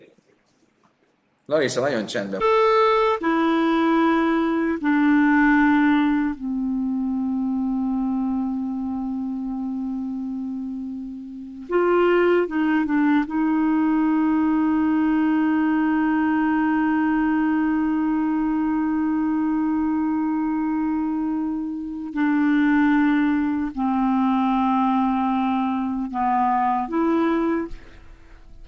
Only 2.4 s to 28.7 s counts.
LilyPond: \new Staff \with { instrumentName = "clarinet" } { \time 4/4 \tempo 4 = 76 a'4 e'2 d'4~ | d'4 c'2.~ | c'2.~ c'8. f'16~ | f'8. dis'8 d'8 dis'2~ dis'16~ |
dis'1~ | dis'1~ | dis'4 d'2 c'4~ | c'2 b4 e'4 | }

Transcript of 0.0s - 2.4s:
Larissa nagyon csendben